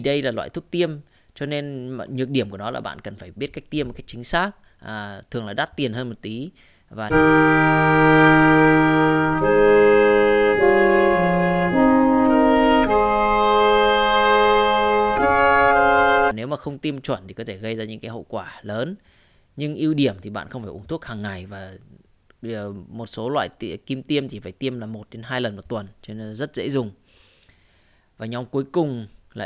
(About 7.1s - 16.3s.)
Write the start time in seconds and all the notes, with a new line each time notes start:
7.10 D#3 D#4 G4 A#4
9.39 G#3 G#4 C5
10.55 G3 F4 C#5
11.13 F3
11.71 C4 D#4 D#5
12.28 A#4
12.85 G#3 G#4 C5
15.16 C#4 C#5 F5
15.74 C5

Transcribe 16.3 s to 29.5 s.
nếu mà không tiêm chuẩn thì có thể gây ra những cái hậu quả lớn. Nhưng ưu điểm thì bạn không phải uống thuốc hàng ngày và Ờ, một số loại kim tiêm thì phải tiêm là một đến hai lần một tuần cho nên rất dễ dùng. Và nhóm cuối cùng là